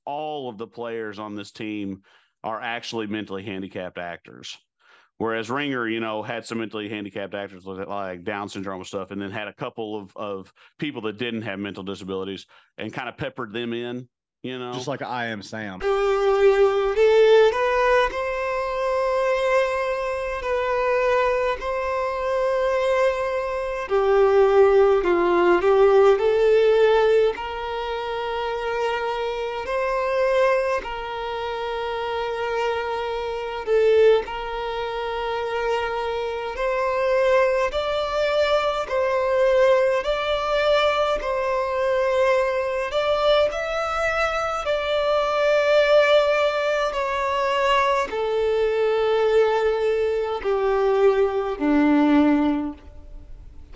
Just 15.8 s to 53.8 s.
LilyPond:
\new Staff \with { instrumentName = "violin" } { \time 4/4 \tempo 4 = 52 g'4 a'8 b'8 c''2 | b'4 c''2 g'4 | f'8 g'8 a'4 ais'2 | c''4 ais'2~ ais'8 a'8 |
ais'2 c''4 d''4 | c''4 d''4 c''4. d''8 | e''4 d''2 cis''4 | a'2 g'4 d'4 | }